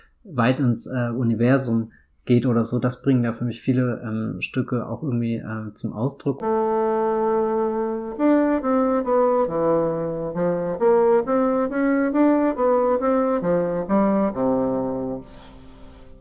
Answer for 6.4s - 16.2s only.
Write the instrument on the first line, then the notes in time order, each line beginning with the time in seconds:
bassoon
6.40 A3
8.18 D4
8.61 C4
9.03 B3
9.47 E3
10.34 F3
10.79 A#3
11.26 C4
11.69 C#4
12.12 D4
12.55 B3
13.00 C4
13.41 F3
13.88 G3
14.32 C3